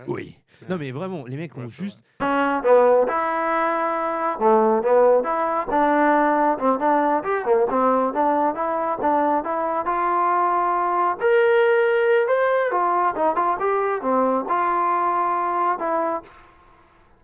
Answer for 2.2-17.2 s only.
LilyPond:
\new Staff \with { instrumentName = "trombone" } { \time 4/4 \tempo 4 = 137 cis'4 b4 e'2~ | e'4 a4 b4 e'4 | d'2 c'8 d'4 g'8 | ais8 c'4 d'4 e'4 d'8~ |
d'8 e'4 f'2~ f'8~ | f'8 ais'2~ ais'8 c''4 | f'4 dis'8 f'8 g'4 c'4 | f'2. e'4 | }